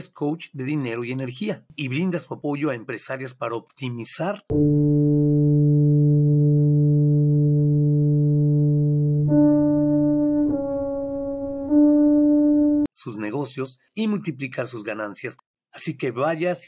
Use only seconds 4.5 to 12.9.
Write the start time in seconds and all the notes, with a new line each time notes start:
4.50 D3
9.28 D4
10.48 C#4
11.68 D4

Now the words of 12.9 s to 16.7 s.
sus negocios y multiplicar sus ganancias. Así que vayas